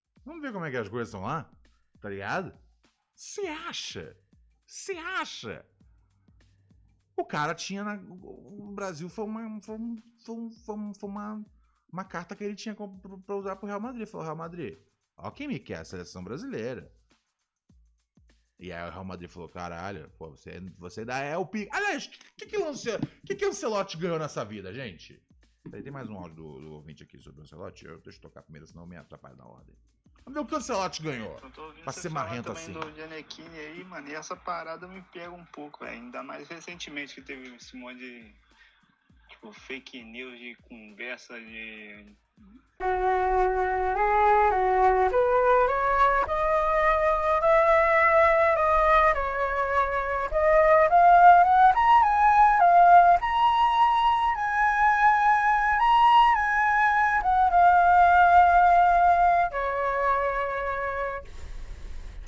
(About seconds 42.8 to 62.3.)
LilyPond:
\new Staff \with { instrumentName = "flute" } { \time 4/4 \tempo 4 = 104 fis'2 gis'4 fis'4 | b'4 cis''4 dis''2 | e''2 dis''4 cis''4~ | cis''4 dis''4 f''4 fis''8 ais''8 |
gis''4 f''4 ais''2 | gis''2~ gis''8 ais''4 gis''8~ | gis''4 fis''8 f''2~ f''8~ | f''4 cis''2. | }